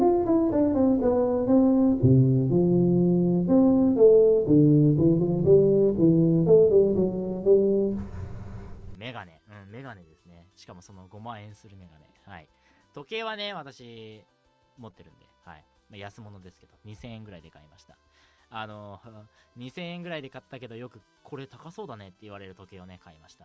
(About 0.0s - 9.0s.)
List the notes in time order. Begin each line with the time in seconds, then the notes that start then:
0.00 F4
0.26 E4
0.52 D4
0.74 C4
1.01 B3
1.47 C4
2.02 C3
2.50 F3
3.47 C4
3.96 A3
4.46 D3
4.98 E3
5.19 F3
5.44 G3
5.98 E3
6.46 A3
6.70 G3
6.95 F#3
7.44 G3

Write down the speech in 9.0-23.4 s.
メガネ。うん、メガネですね。しかもその5万円するメガネ。はい。時計はね、私、持ってるんで、はい。まあ、安物ですけど、2000円ぐらいで買いました。あの、2000円ぐらいで買ったけど、よくこれ高そうだねって言われる時計をね、買いました。